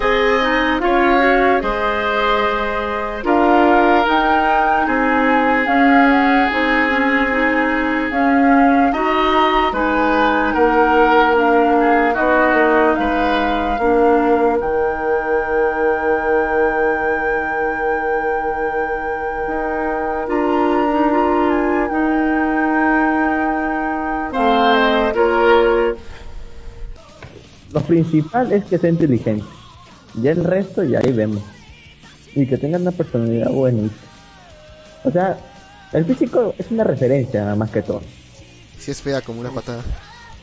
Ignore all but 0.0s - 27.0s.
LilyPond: <<
  \new Staff \with { instrumentName = "flute" } { \time 4/4 \tempo 4 = 74 gis''4 f''4 dis''2 | f''4 g''4 gis''4 f''8 fis''8 | gis''2 f''4 ais''4 | gis''4 fis''4 f''4 dis''4 |
f''2 g''2~ | g''1~ | g''4 ais''4. gis''8 g''4~ | g''2 f''8 dis''8 cis''4 | }
  \new Staff \with { instrumentName = "oboe" } { \time 4/4 dis''4 cis''4 c''2 | ais'2 gis'2~ | gis'2. dis''4 | b'4 ais'4. gis'8 fis'4 |
b'4 ais'2.~ | ais'1~ | ais'1~ | ais'2 c''4 ais'4 | }
  \new Staff \with { instrumentName = "clarinet" } { \time 4/4 gis'8 dis'8 f'8 fis'8 gis'2 | f'4 dis'2 cis'4 | dis'8 cis'8 dis'4 cis'4 fis'4 | dis'2 d'4 dis'4~ |
dis'4 d'4 dis'2~ | dis'1~ | dis'4 f'8. dis'16 f'4 dis'4~ | dis'2 c'4 f'4 | }
  \new Staff \with { instrumentName = "bassoon" } { \time 4/4 c'4 cis'4 gis2 | d'4 dis'4 c'4 cis'4 | c'2 cis'4 dis'4 | gis4 ais2 b8 ais8 |
gis4 ais4 dis2~ | dis1 | dis'4 d'2 dis'4~ | dis'2 a4 ais4 | }
>>